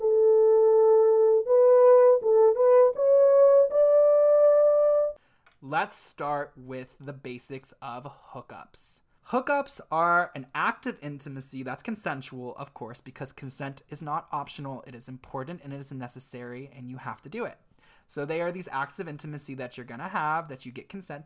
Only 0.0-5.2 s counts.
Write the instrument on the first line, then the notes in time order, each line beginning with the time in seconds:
horn
0.00 A4
1.45 B4
2.22 A4
2.56 B4
2.95 C#5
3.70 D5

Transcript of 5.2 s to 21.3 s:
let's start with the basics of hookups. Hookups are an act of intimacy that's consensual, of course, because consent is not optional, it is important and it is necessary, and you have to do it. So, they are these acts of intimacy that you're gonna have that you get consent